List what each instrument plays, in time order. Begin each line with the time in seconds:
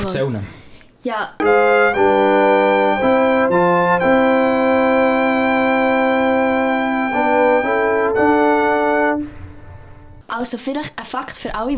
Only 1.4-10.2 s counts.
1.40 tuba G#3, trombone G#4, horn C5, trumpet F5
1.93 tuba G3, trombone D4, horn B4, trumpet G5
2.95 trombone E4, horn C5
3.02 tuba C4
3.48 tuba F3, trombone F4, trumpet A5
3.99 tuba C4, trombone E4, trumpet G5
7.12 tuba B3, trombone D4, horn B4
7.62 tuba C#4, trombone E4, horn A4
8.14 trombone D4, tuba D4, trumpet F#5